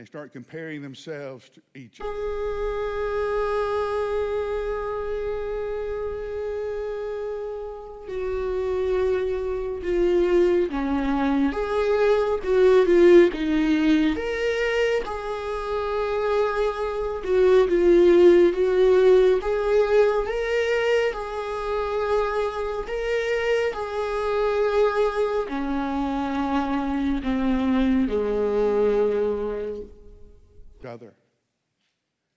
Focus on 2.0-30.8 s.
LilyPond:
\new Staff \with { instrumentName = "viola" } { \time 4/4 \tempo 4 = 69 gis'1~ | gis'2. fis'4~ | fis'4 f'4 cis'4 gis'4 | fis'8 f'8 dis'4 ais'4 gis'4~ |
gis'4. fis'8 f'4 fis'4 | gis'4 ais'4 gis'2 | ais'4 gis'2 cis'4~ | cis'4 c'4 gis2 | }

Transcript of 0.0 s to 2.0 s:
they start comparing themselves to each